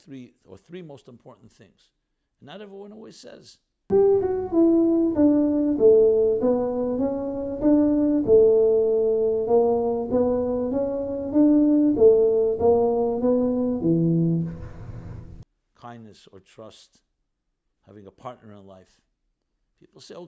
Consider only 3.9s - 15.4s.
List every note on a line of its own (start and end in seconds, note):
3.90 4.21 G4
4.21 4.52 F#4
4.52 5.13 E4
5.15 5.77 D4
5.78 6.40 A3
6.41 6.98 B3
6.98 7.60 C#4
7.61 8.23 D4
8.25 9.47 A3
9.47 10.09 A#3
10.11 10.71 B3
10.71 11.32 C#4
11.32 11.94 D4
11.96 12.58 A3
12.59 13.21 A#3
13.21 13.81 B3
13.81 14.43 E3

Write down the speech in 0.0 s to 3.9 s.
three, or three most important things. And not everyone always says